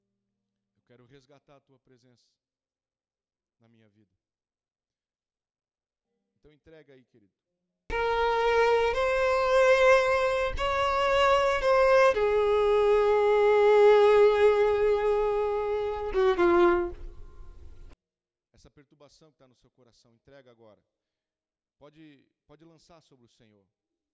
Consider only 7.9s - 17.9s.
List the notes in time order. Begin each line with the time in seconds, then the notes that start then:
7.90 A#4
8.93 C5
10.57 C#5
11.61 C5
12.14 G#4
16.13 F#4
16.36 F4